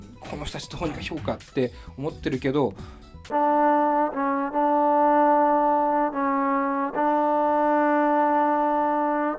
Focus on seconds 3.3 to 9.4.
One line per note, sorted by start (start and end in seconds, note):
3.30 4.11 D4
4.12 4.52 C#4
4.52 6.12 D4
6.12 6.93 C#4
6.94 9.38 D4